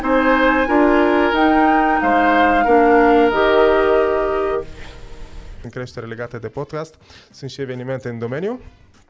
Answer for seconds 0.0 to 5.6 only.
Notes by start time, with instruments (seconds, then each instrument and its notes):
0.00 bassoon C4, clarinet D#4, oboe C5, flute G#5
0.66 bassoon D4, clarinet F4, oboe A#4
1.32 bassoon D#4, clarinet D#4, flute G5
2.00 bassoon G#3, oboe C5, flute F5
2.64 bassoon A#3, clarinet D4, oboe A#4
3.29 bassoon D#3, clarinet G4, flute D#5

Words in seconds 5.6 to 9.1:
în creștere legate de podcast. Sunt și evenimente în domeniu